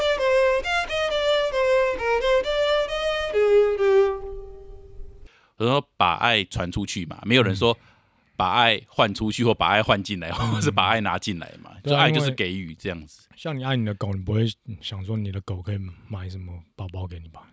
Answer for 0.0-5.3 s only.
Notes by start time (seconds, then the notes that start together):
0.00 D5
0.18 C5
0.64 F5
0.89 D#5
1.10 D5
1.51 C5
1.98 A#4
2.21 C5
2.44 D5
2.88 D#5
3.33 G#4
3.77 G4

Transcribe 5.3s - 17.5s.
然后把爱传出去嘛，没有人说。把爱换出去，或把爱换进来，或者是把爱拿进来嘛？就爱就是给予这样子。像你爱你的狗，你不会想说你的狗可以买什么包包给你吧？